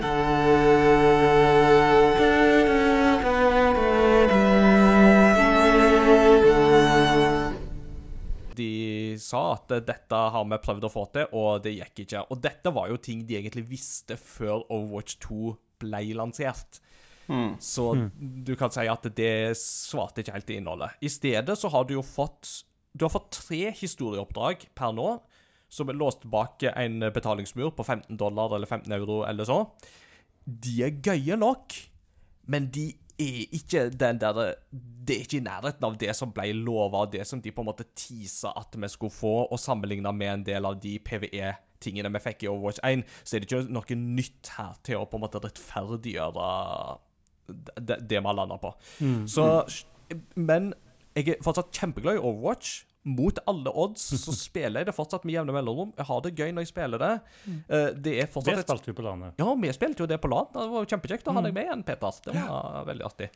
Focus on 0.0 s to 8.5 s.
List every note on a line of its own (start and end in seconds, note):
0.00 2.16 D3
0.00 5.37 D4
0.00 3.23 A4
0.00 4.27 F#5
2.17 2.66 D4
2.66 3.20 C#4
3.22 3.75 B3
3.22 5.36 B4
3.75 4.29 A3
4.27 5.35 G3
4.27 6.42 E5
5.35 6.42 A3
5.35 6.42 C#4
5.35 7.51 A4
6.42 7.50 D3
6.42 7.50 A3
6.42 7.53 F#5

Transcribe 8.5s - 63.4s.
De sa at eh, dette har vi prøvd å få til, og det gikk ikke. Og dette var jo ting de egentlig visste før Overwatch 2 ble lansert. Så du kan si at det svarte ikke helt til innholdet. I stedet så har du jo fått Du har fått tre historieoppdrag per nå, som er låst bak en betalingsmur på 15 dollar eller 15 euro eller så. De er gøye nok, men de er ikke den der Det er ikke i nærheten av det som ble lova, det som de på en måte teasa at vi skulle få, og sammenligna med en del av de PVE-tingene vi fikk i Overwatch 1, så er det ikke noe nytt her til å på en måte rettferdiggjøre det, det vi har landa på. Så Men jeg er fortsatt kjempeglad i Overwatch. Mot alle odds så spiller jeg det fortsatt med jevne mellomrom. Jeg har det gøy når jeg spiller det. Eh, Det er fortsatt et spilte jo på landet. ja, vi spilte jo det på LAN. Det var jo kjempekjekt å ha deg med igjen, Peter. Det var veldig artig.